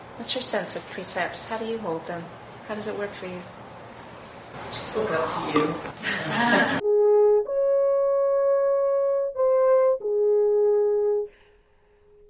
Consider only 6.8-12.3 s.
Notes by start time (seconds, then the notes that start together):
6.80 G#4
7.45 C#5
9.35 C5
10.00 G#4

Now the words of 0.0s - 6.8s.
What's your sense of precepts? How do you hold them? How does it work for you? Just look up to you.